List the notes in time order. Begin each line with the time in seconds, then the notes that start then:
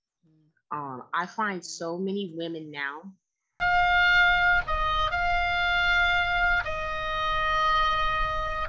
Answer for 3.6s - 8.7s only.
3.60 F5
4.67 D#5
5.11 F5
6.64 D#5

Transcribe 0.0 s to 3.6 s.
Mm. Um, I find so many women now